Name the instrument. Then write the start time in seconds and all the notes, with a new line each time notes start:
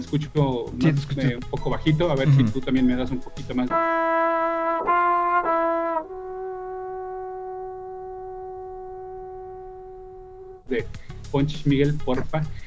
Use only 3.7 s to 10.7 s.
trombone
3.70 E4
4.86 F4
5.44 E4
6.02 F#4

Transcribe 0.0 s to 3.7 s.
escucho, más, eh, un poco bajito, a ver si tú también me das un poquito más